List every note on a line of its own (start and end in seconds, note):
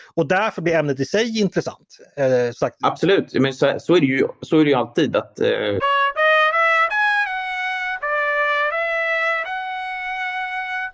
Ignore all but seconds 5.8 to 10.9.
5.80 6.15 C#5
6.15 6.52 D#5
6.52 6.88 E5
6.90 7.25 G#5
7.25 7.99 F#5
8.01 8.71 D5
8.71 9.44 E5
9.45 10.91 F#5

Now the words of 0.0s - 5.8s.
och därför blir ämnet i sig intressant. Eh, sagt. Absolut, men så, så, är det ju, så är det ju alltid att, eh,